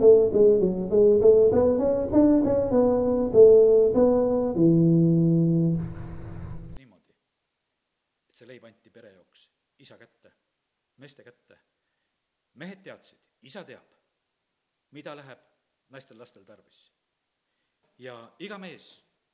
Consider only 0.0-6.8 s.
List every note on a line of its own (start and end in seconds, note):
0.00 0.30 A3
0.33 0.60 G#3
0.60 0.90 F#3
0.90 1.20 G#3
1.21 1.51 A3
1.52 1.78 B3
1.78 2.08 C#4
2.12 2.42 D4
2.44 2.70 C#4
2.70 3.31 B3
3.33 3.93 A3
3.94 4.55 B3
4.55 5.76 E3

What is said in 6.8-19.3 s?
niimoodi, et see leib anti pere jaoks isa kätte, meeste kätte. mehed teadsid, isa teab, mida läheb naistel-lastel tarvis. ja iga mees